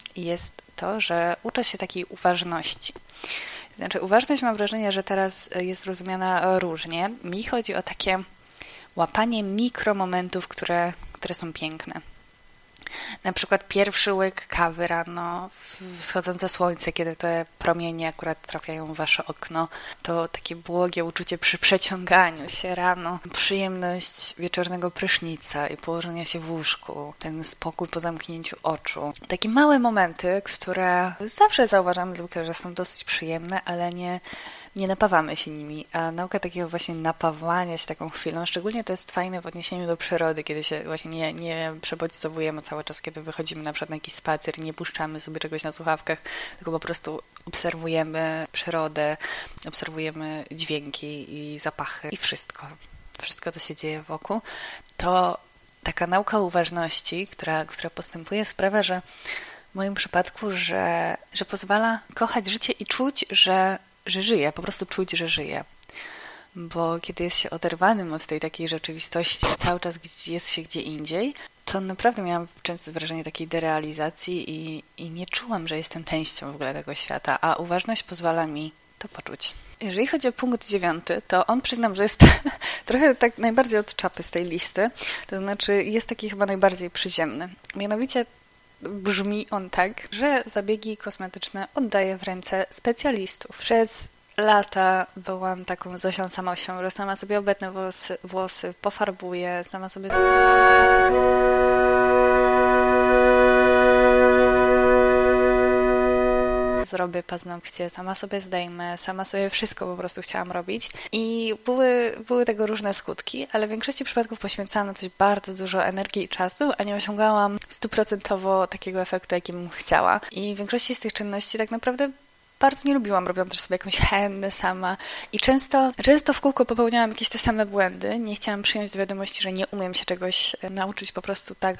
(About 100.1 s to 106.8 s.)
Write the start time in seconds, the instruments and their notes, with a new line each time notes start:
100.10 cello A#3, saxophone F#4, oboe C#5, clarinet F#5
101.08 cello B3, oboe B4, clarinet D#5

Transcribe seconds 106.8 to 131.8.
zrobię paznokcie, sama sobie zdejmę, sama sobie wszystko po prostu chciałam robić. I były, były tego różne skutki, ale w większości przypadków poświęcałam na coś bardzo dużo energii i czasu, a nie osiągałam stuprocentowo takiego efektu, jakim chciała. I w większości z tych czynności tak naprawdę bardzo nie lubiłam. Robiłam też sobie jakąś hennę sama i często, często w kółko popełniałam jakieś te same błędy. Nie chciałam przyjąć do wiadomości, że nie umiem się czegoś e, nauczyć po prostu tak,